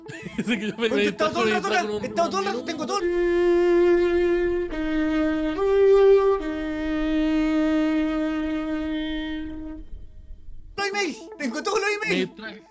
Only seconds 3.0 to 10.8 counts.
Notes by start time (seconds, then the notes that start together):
3.00 F4
4.71 D#4
5.55 G4
6.40 D#4